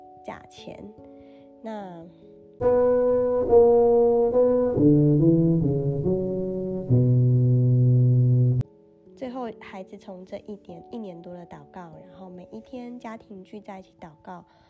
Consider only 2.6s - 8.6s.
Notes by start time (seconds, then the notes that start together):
2.60 B3
3.48 A#3
4.32 B3
4.76 D3
5.19 E3
5.61 C#3
6.04 F#3
6.89 B2